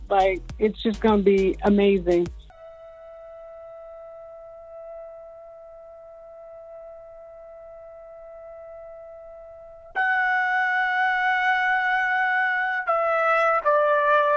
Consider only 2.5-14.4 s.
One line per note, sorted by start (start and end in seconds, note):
2.50 9.91 E5
9.95 12.86 F#5
12.86 13.60 E5
13.64 14.37 D5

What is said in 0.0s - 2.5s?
Like it's just gonna be amazing.